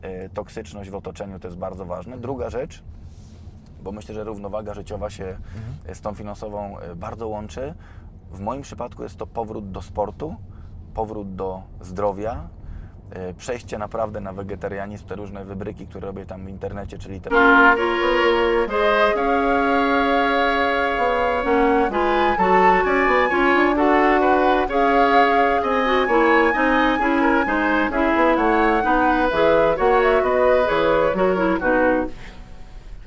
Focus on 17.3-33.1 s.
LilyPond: <<
  \new Staff \with { instrumentName = "flute" } { \time 4/4 \tempo 4 = 130 ais'4 cis''2 dis''4 | f''1~ | f''4 fis''4 gis''4 a''4 | gis''2 fis''2 |
f''2 gis''2~ | gis''2. e''4 | fis''2 e''4 fis''8 e''8 | dis''4 cis''2 b'4 | }
  \new Staff \with { instrumentName = "oboe" } { \time 4/4 f'4 ais'2 c''4 | cis''1~ | cis''2 b'4 a'4 | d''4 cis''4 a'4 b'4 |
cis''2 dis''4 cis''4 | dis''4 gis'8 ais'8 c''4 gis'4 | cis''4 b'2 cis''4 | b'2 ais'4 fis'4 | }
  \new Staff \with { instrumentName = "clarinet" } { \time 4/4 cis'4 f'2 gis'4~ | gis'1~ | gis'4 cis'4 f'4 fis'4~ | fis'4 f'4 fis'2 |
gis'2~ gis'8 fis'8 e'4 | dis'4 e'4 dis'4 e'4~ | e'4 dis'4 gis'4 fis'4~ | fis'4 gis'4 fis'8 e'8 dis'4 | }
  \new Staff \with { instrumentName = "bassoon" } { \time 4/4 ais4. b8 ais4 gis4 | cis'1 | b4 ais4 gis4 fis4 | cis'8 b8 cis'8 d'2~ d'8 |
cis'2 c'4 ais4 | c'4 cis'4 gis4 cis'8 b8 | a4 b4 e4 ais4 | b4 e4 fis4 b,4 | }
>>